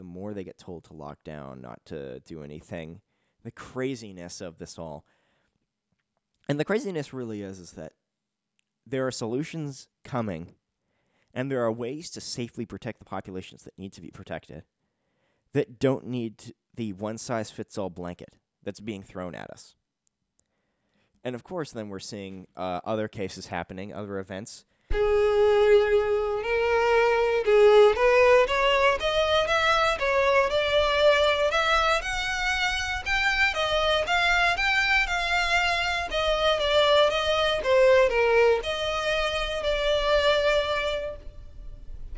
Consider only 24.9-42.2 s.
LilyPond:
\new Staff \with { instrumentName = "violin" } { \time 4/4 \tempo 4 = 118 gis'2. ais'4~ | ais'4 gis'4 b'4 cis''4 | dis''4 e''4 cis''4 d''4~ | d''4 e''4 fis''2 |
g''4 dis''4 f''4 g''4 | f''2 dis''4 d''4 | dis''4 c''4 ais'4 dis''4~ | dis''4 d''2. | }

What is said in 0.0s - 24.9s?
more they get told to lock down, not to do anything. The craziness of this all. And the craziness really is is that there are solutions coming and there are ways to safely protect the populations that need to be protected that don't need the one size fits all blanket that's being thrown at us. And of course, then we're seeing uh, other cases happening, other events